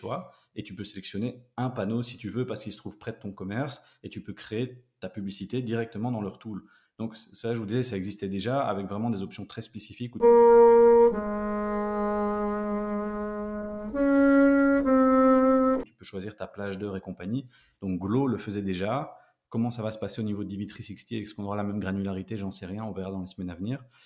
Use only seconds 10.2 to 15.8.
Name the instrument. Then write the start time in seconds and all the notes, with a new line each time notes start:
bassoon
10.20 A#3
11.10 G#3
13.92 C#4
14.84 C4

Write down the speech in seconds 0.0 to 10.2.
toi et tu peux sélectionner un panneau si tu veux parce qu'il se trouve près de ton commerce et tu peux créer ta publicité directement dans leur tool. Donc ça, je vous disais, ça existait déjà avec vraiment des options très spécifiques où